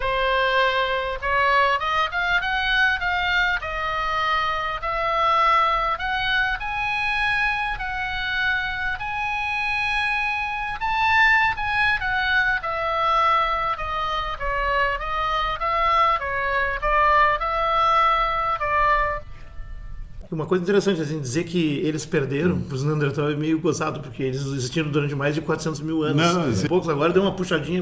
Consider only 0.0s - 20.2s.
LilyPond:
\new Staff \with { instrumentName = "oboe" } { \time 4/4 \tempo 4 = 100 c''2 cis''4 dis''8 f''8 | fis''4 f''4 dis''2 | e''2 fis''4 gis''4~ | gis''4 fis''2 gis''4~ |
gis''2 a''4~ a''16 gis''8. | fis''4 e''2 dis''4 | cis''4 dis''4 e''4 cis''4 | d''4 e''2 d''4 | }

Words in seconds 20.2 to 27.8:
Uma coisa interessante, assim, dizer que eles perderam, hum. para os Neandertal é meio gozado, porque eles existiram durante mais de 400 mil anos. Não, não, poucos agora deu uma puxadinha